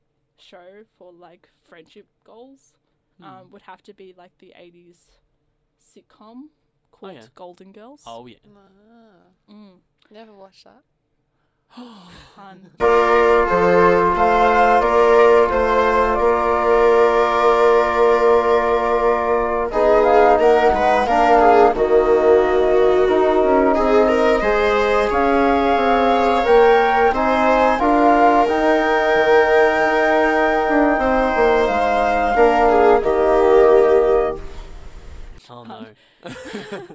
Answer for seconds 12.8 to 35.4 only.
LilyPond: <<
  \new Staff \with { instrumentName = "flute" } { \time 4/4 \tempo 4 = 89 d''4 c''4 f''4 d''4 | c''4 d''2.~ | d''2~ d''16 dis''8 f''8 fis''8.~ | fis''16 f''4 dis''2 ais'8.~ |
ais'16 dis''2 f''4.~ f''16~ | f''16 g''4 gis''4 f''4 g''8.~ | g''1 | f''2 dis''2 | }
  \new Staff \with { instrumentName = "viola" } { \time 4/4 ais'4 a'4 c''4 ais'4 | c''4 ais'2.~ | ais'2~ ais'16 gis'4 ais'8 b'16~ | b'16 ais'8 gis'8 fis'2~ fis'8.~ |
fis'16 gis'8 ais'8 c''4 cis''4.~ cis''16~ | cis''4~ cis''16 c''4 ais'4.~ ais'16~ | ais'2. c''4~ | c''4 ais'8 gis'8 g'2 | }
  \new Staff \with { instrumentName = "trombone" } { \time 4/4 f'1~ | f'1~ | f'2~ f'16 dis'4.~ dis'16~ | dis'16 d'4 ais2 dis'8.~ |
dis'4~ dis'16 gis'2~ gis'8.~ | gis'16 ais'4 dis'4 f'4 dis'8.~ | dis'1~ | dis'4 d'4 ais2 | }
  \new Staff \with { instrumentName = "bassoon" } { \time 4/4 ais4 f4 a4 ais4 | a4 ais2.~ | ais2~ ais16 b4 ais8 gis16~ | gis16 ais4 dis2 dis'8 cis'16~ |
cis'16 c'4 gis4 cis'4 c'8.~ | c'16 ais4 c'4 d'4 dis'8.~ | dis'16 dis4 dis'4~ dis'16 d'8 c'8 ais8 | gis4 ais4 dis2 | }
>>